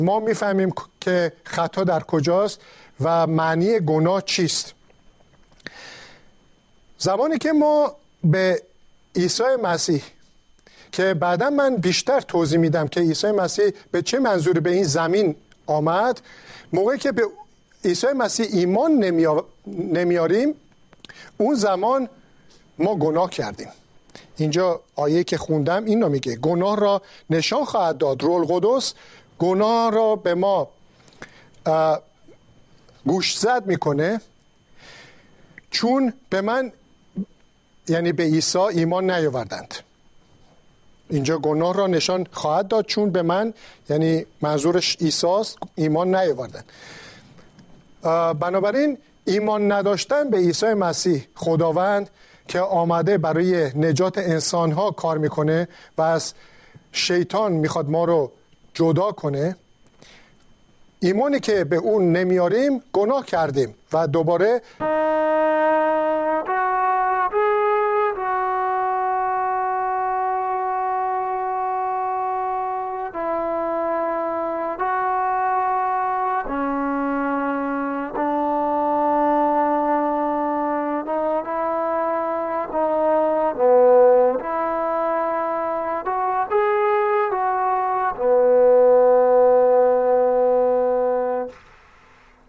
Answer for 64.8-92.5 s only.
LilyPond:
\new Staff \with { instrumentName = "trombone" } { \time 4/4 \tempo 4 = 72 dis'2 fis'4 gis'4 | fis'1~ | fis'2 e'2 | fis'2 cis'2 |
d'2.~ d'8 dis'8 | e'4. dis'4 b4 e'8~ | e'4. fis'8 gis'4 fis'4 | b1 | }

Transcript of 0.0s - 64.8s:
ما می‌فهمیم که خطا در کجاست و معنی گناه چیست. زمانی که ما به عیسی مسیح که بعدا من بیشتر توضیح میدم که عیسی مسیح به چه منظوری به این زمین آمد موقعی که به عیسی مسیح ایمان نمیاریم اون زمان ما گناه کردیم. اینجا آیه که خوندم این رو میگه گناه را نشان خواهد داد رول قدس گناه را به ما گوش زد می‌کنه چون به من یعنی به عیسی ایمان نیاوردند. اینجا گناه را نشان خواهد داد چون به من یعنی منظورش ایساست ایمان نیاوردند. بنابراین ایمان نداشتن به عیسی مسیح خداوند که آمده برای نجات انسان ها کار می‌کنه و از شیطان می‌خواد ما رو جدا کنه ایمانی که به اون نمیاریم گناه کردیم و دوباره